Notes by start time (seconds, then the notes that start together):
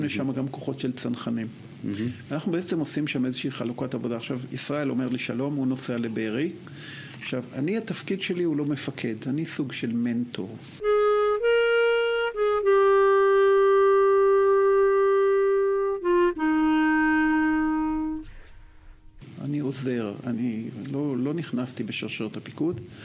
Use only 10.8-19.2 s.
10.80 G#4
11.39 A#4
12.34 G#4
12.62 G4
16.01 F4
16.36 D#4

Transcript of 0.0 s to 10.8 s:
לשם גם כוחות של צנחנים. Mm-hmm. אנחנו בעצם עושים שם איזושהי חלוקת עבודה. עכשיו, ישראל אומר לי שלום, הוא נוסע לבארי. עכשיו, אני, התפקיד שלי הוא לא מפקד, אני סוג של מנטור.